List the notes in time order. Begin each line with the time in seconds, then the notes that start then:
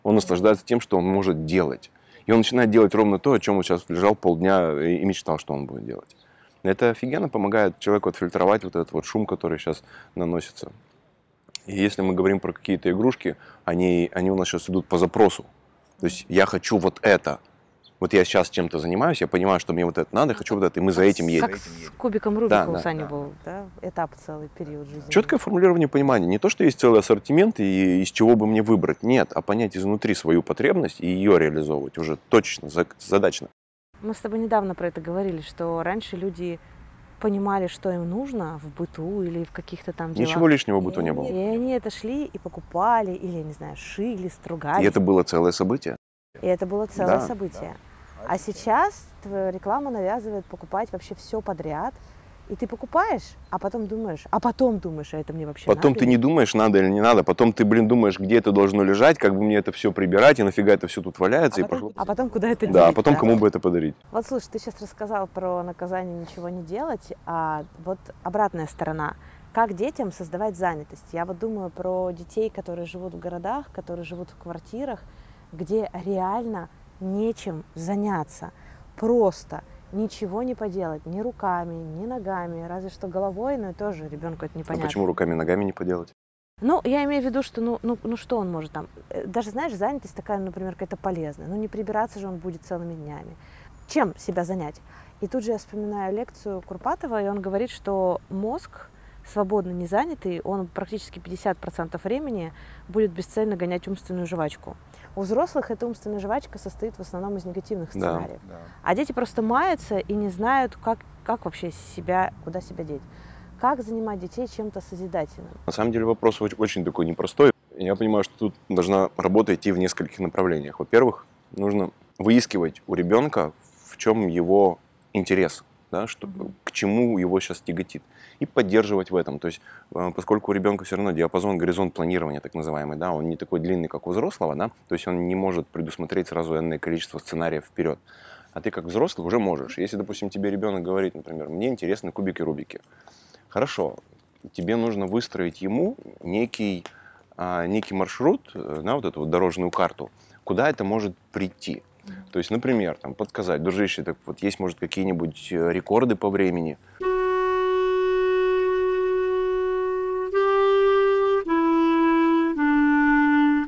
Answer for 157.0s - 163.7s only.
157.01 F#4
160.31 G4
161.45 E4
162.55 D4